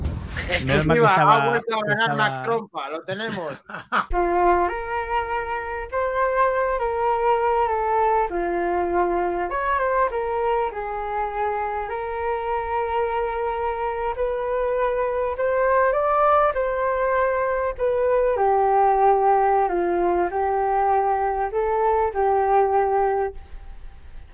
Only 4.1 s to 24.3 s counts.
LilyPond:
\new Staff \with { instrumentName = "flute" } { \time 4/4 \tempo 4 = 100 f'4 ais'2 c''4~ | c''8 ais'4. a'4 f'4~ | f'4 cis''8 c''8 ais'4 gis'4~ | gis'4 ais'2.~ |
ais'8. b'2 c''4 d''16~ | d''8. c''2 b'4 g'16~ | g'2 f'4 g'4~ | g'4 a'4 g'2 | }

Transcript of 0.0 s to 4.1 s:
que Exclusiva, estaba- ha vuelto a ganar estaba- Mac Trompa, lo tenemos.